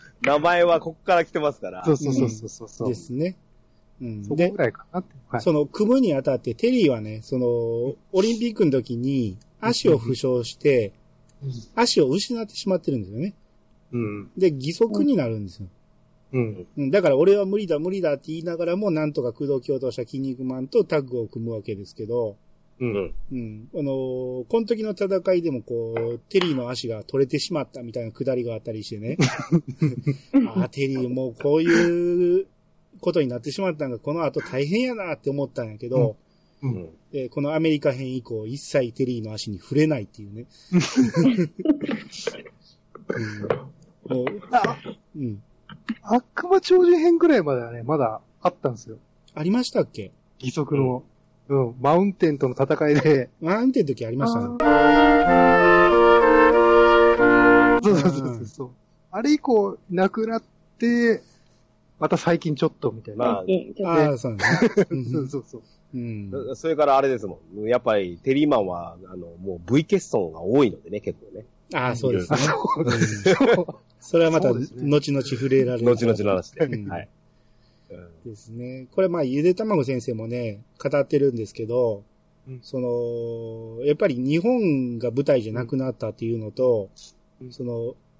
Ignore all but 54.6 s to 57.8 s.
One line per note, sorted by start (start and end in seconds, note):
54.60 54.92 D3
54.60 55.24 D4
54.60 55.24 A#4
54.60 55.57 F5
54.92 55.24 D#3
55.24 55.88 F3
55.24 55.56 C4
55.24 55.91 A4
55.57 56.21 F4
55.57 55.89 D#5
55.89 57.15 A#3
55.89 56.20 A#4
55.89 56.20 D5
56.20 56.52 D#4
56.20 56.52 A4
56.20 56.51 C5
56.51 57.16 F4
56.51 57.17 A#4
56.51 57.15 D5
57.15 57.79 A#2
57.15 57.79 D4
57.15 57.79 F4
57.15 57.79 A#4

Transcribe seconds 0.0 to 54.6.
名前はここから来てますから。そうそうそうそう。ですね。うん。でそこぐ、らいかなって。はい。その、組むにあたって、テリーはね、その、オリンピックの時に、足を負傷して、足を失ってしまってるんですよね。うん。で、義足になるんですよ。うん。うんだから俺は無理だ無理だって言いながらも、なんとか駆動橋とした筋肉マンとタッグを組むわけですけど、うん。うん。あのーこの時の戦いでもこう、テリーの足が取れてしまったみたいなくだりがあったりしてね。ああ、テリーもうこういうことになってしまったんが、この後大変やなって思ったんやけど、う。うんん。でこのアメリカ編以降、一切テリーの足に触れないっていうね。うん、もう、うん。悪魔超人編ぐらいまではね、まだあったんですよ。ありましたっけ？義足の。うん。マウンテンとの戦いで。マウンテンの時ありましたね。